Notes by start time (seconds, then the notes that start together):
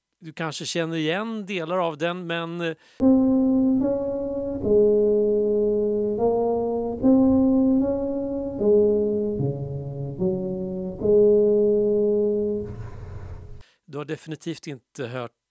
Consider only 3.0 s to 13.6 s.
3.00 C4
3.80 C#4
4.63 G#3
6.17 A#3
7.02 C4
7.80 C#4
8.59 G#3
9.39 C#3
10.18 F#3
11.01 G#3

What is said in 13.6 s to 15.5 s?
du har definitivt inte hört